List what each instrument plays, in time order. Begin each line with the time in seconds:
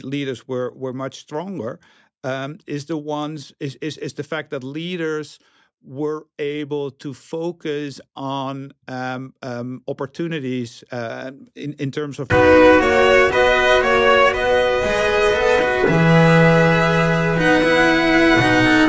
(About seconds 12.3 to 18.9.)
12.30 double bass B3, cello D#4, trumpet F#4, violin B4
12.80 double bass A#3, cello F#4, violin C#5
13.31 double bass B3, trumpet B4, violin D#5
13.81 double bass A#3, trumpet C#5, violin C#5
14.32 double bass B3, trumpet B4, violin D#5
14.83 double bass G#3, cello G#4
15.33 double bass B3, cello A4
15.61 cello F#4
15.87 double bass E3, cello G#4, violin E5
17.37 double bass B3, cello D#4, violin F#5
17.63 cello E4
18.36 double bass B2, cello D#4
18.64 trumpet A4